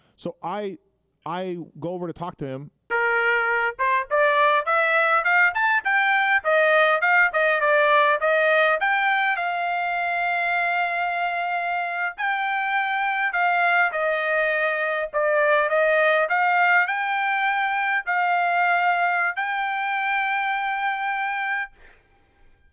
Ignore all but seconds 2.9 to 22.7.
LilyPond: \new Staff \with { instrumentName = "trumpet" } { \time 4/4 \tempo 4 = 102 ais'4. c''8 d''4 e''4 | f''8 a''8 g''4 dis''4 f''8 dis''8 | d''4 dis''4 g''4 f''4~ | f''2.~ f''8. g''16~ |
g''4.~ g''16 f''4 dis''4~ dis''16~ | dis''8. d''4 dis''4 f''4 g''16~ | g''4.~ g''16 f''2~ f''16 | g''1 | }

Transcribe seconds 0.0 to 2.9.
So I I go over to talk to him